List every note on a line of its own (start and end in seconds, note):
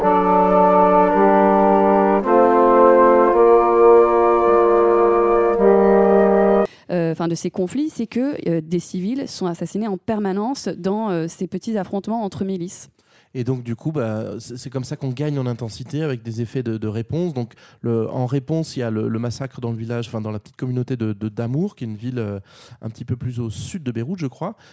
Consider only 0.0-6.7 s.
0.00 1.12 F#3
0.00 2.22 D4
0.00 1.11 A4
0.00 1.10 D5
1.10 2.24 G3
1.10 2.22 G4
1.10 2.21 A#4
2.22 3.32 A3
2.22 3.33 C4
2.22 5.55 F4
2.22 3.34 C5
3.32 4.43 A#3
3.32 6.66 A#3
3.32 5.56 D5
4.46 5.57 G#3
5.56 6.66 G3
5.56 6.66 G4
5.56 6.66 D#5